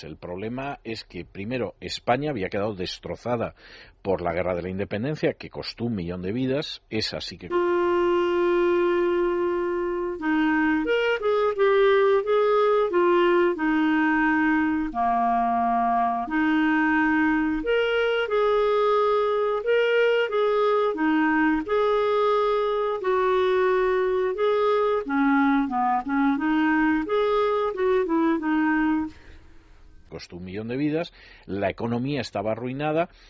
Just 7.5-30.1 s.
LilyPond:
\new Staff \with { instrumentName = "clarinet" } { \time 4/4 \tempo 4 = 89 f'1 | dis'4 ais'8 gis'8 g'4 gis'4 | f'4 dis'2 ais4~ | ais4 dis'2 ais'4 |
gis'2 ais'4 gis'4 | dis'4 gis'2 fis'4~ | fis'4 gis'4 cis'4 b8 cis'8 | dis'4 gis'4 fis'8 e'8 dis'4 | }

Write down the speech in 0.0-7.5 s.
El problema es que, primero, España había quedado destrozada por la guerra de la independencia, que costó un millón de vidas, esa sí que